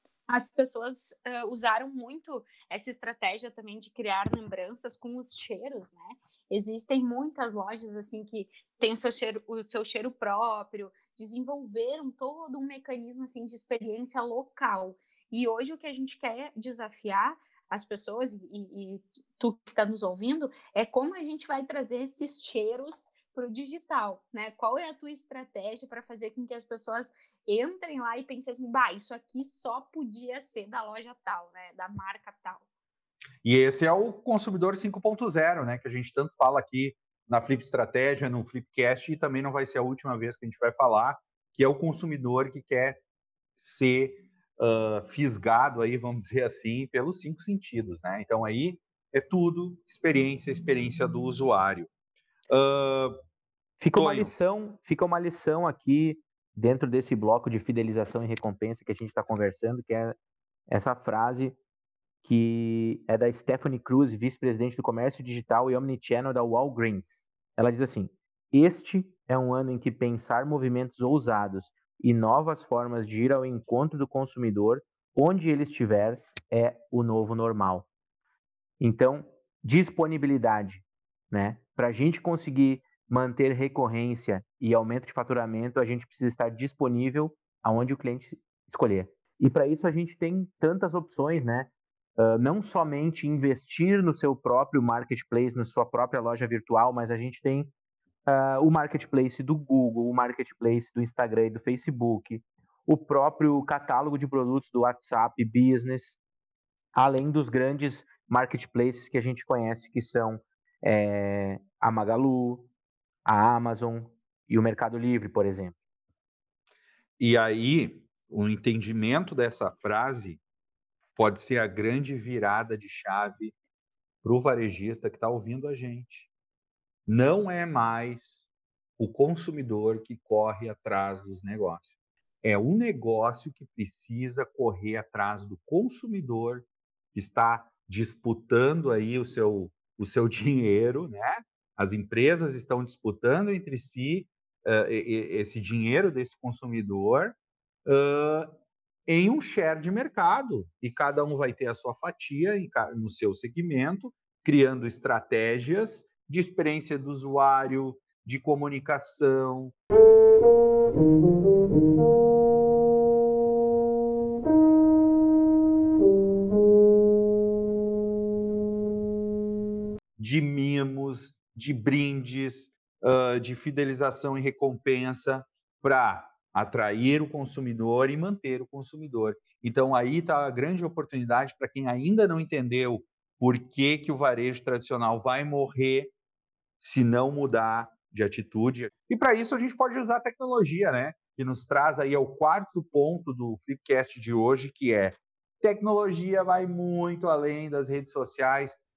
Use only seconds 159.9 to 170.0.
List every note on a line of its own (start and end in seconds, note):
159.90 160.41 A3
160.41 160.93 A#3
160.96 161.21 D#3
161.21 161.42 F3
161.42 161.68 G3
161.72 161.97 D#3
161.97 164.43 A#3
164.45 165.99 D#4
165.99 166.49 G3
166.49 169.99 G#3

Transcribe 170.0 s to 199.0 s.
de mimos, de brindes, uh, de fidelização e recompensa para atrair o consumidor e manter o consumidor. Então aí está a grande oportunidade para quem ainda não entendeu por que, que o varejo tradicional vai morrer se não mudar de atitude. E para isso a gente pode usar a tecnologia, né? Que nos traz aí ao quarto ponto do Flipcast de hoje, que é tecnologia vai muito além das redes sociais.